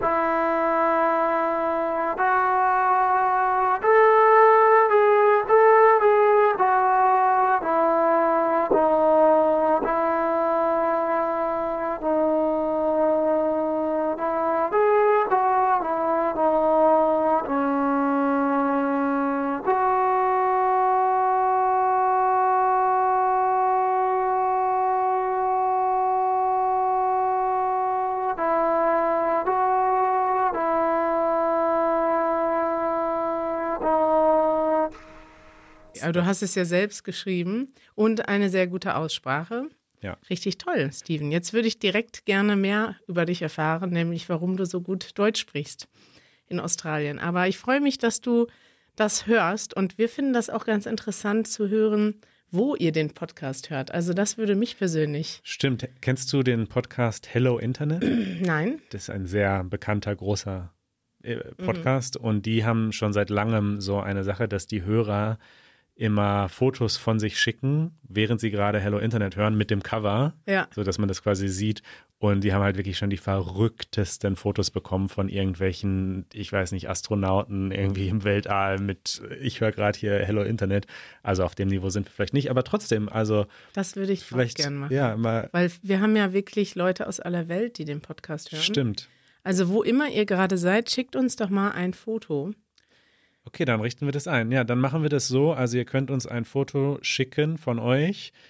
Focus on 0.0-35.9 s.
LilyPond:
\new Staff \with { instrumentName = "trombone" } { \time 4/4 \tempo 4 = 55 e'2 fis'4. a'8~ | a'8 gis'8 a'8 gis'8 fis'4 e'4 | dis'4 e'2 dis'4~ | dis'4 e'8 gis'8 fis'8 e'8 dis'4 |
cis'2 fis'2~ | fis'1~ | fis'2 e'4 fis'4 | e'2. dis'4 | }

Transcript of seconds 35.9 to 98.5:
Das- Aber du hast es ja selbst geschrieben und eine sehr gute Aussprache. ja. Richtig toll, Steven. Jetzt würde ich direkt gerne mehr über dich erfahren, nämlich warum du so gut Deutsch sprichst in Australien. Aber ich freue mich, dass du das hörst und wir finden das auch ganz interessant zu hören, wo ihr den Podcast hört. Also das würde mich persönlich. Stimmt. Kennst du den Podcast Hello Internet? Nein. Das ist ein sehr bekannter, großer äh, Podcast und die haben schon seit langem so eine Sache, dass die Hörer immer Fotos von sich schicken, während sie gerade Hello Internet hören mit dem Cover, Ja. so dass man das quasi sieht. Und die haben halt wirklich schon die verrücktesten Fotos bekommen von irgendwelchen, ich weiß nicht, Astronauten irgendwie im Weltall mit, ich höre gerade hier Hello Internet. Also auf dem Niveau sind wir vielleicht nicht, aber trotzdem, also Das würde ich vielleicht, gerne machen. ja, mal, Weil wir haben ja wirklich Leute aus aller Welt, die den Podcast hören. stimmt. Also wo immer ihr gerade seid, schickt uns doch mal ein Foto. Okay, dann richten wir das ein. Ja, dann machen wir das so. Also ihr könnt uns ein Foto schicken von euch,